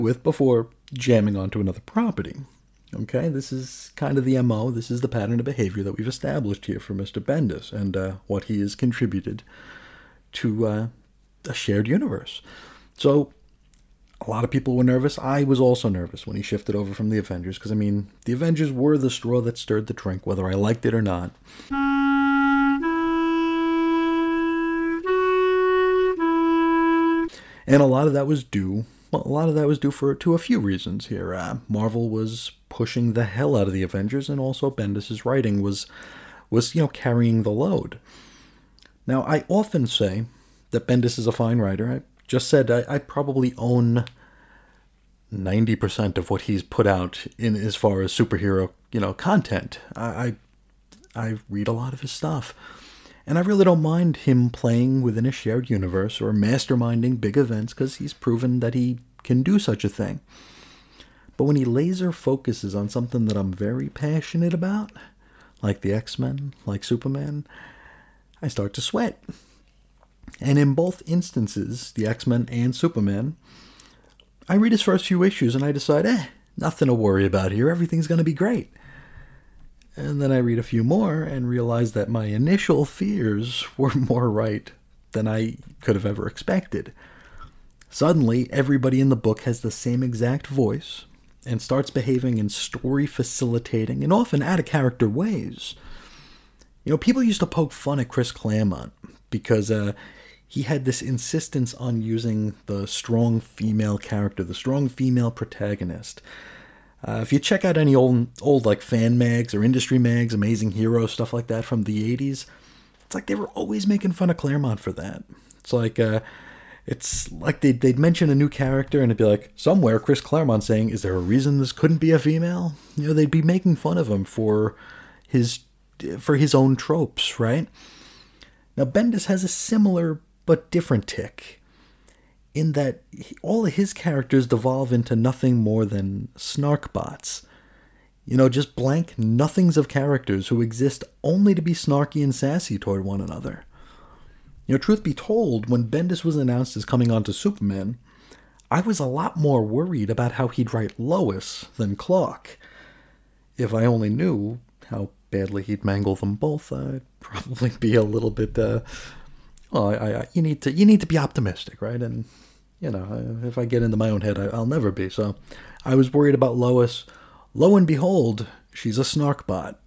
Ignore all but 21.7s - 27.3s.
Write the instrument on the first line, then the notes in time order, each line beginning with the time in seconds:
clarinet
21.71 C#4
22.79 E4
25.03 F#4
26.16 E4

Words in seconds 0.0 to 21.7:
with before jamming onto another property. Okay, this is kind of the MO, this is the pattern of behavior that we've established here for Mr. Bendis and uh, what he has contributed to uh, a shared universe. So, a lot of people were nervous. I was also nervous when he shifted over from the Avengers because, I mean, the Avengers were the straw that stirred the drink, whether I liked it or not.